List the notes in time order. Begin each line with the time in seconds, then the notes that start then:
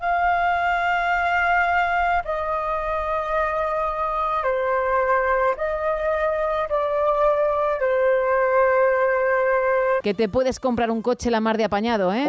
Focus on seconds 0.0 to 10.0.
0.00 F5
2.24 D#5
4.43 C5
5.57 D#5
6.69 D5
7.80 C5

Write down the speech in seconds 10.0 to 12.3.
que te puedes comprar un coche la mar de apañado, ¿eh?